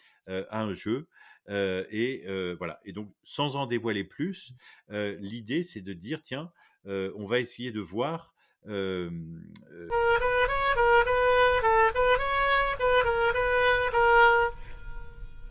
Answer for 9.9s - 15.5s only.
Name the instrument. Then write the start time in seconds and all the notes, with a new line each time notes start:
oboe
9.90 A#4
10.20 B4
10.47 C#5
10.76 A#4
11.05 B4
11.62 A4
11.94 B4
12.18 C#5
12.79 B4
13.04 A#4
13.33 B4
13.92 A#4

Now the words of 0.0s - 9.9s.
à un jeu et voilà. Et donc, sans en dévoiler plus, l'idée c'est de dire tiens, on va essayer de voir, on